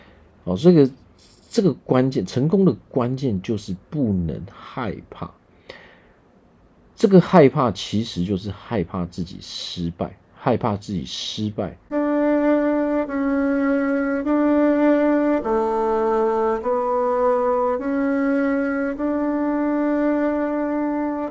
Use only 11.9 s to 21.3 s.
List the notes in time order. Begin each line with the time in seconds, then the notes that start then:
11.90 D4
13.07 C#4
14.24 D4
15.43 A3
16.62 B3
17.78 C#4
18.96 D4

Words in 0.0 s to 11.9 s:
哦，这个这个关键，成功的关键就是不能害怕。这个害怕其实就是害怕自己失败，害怕自己失败。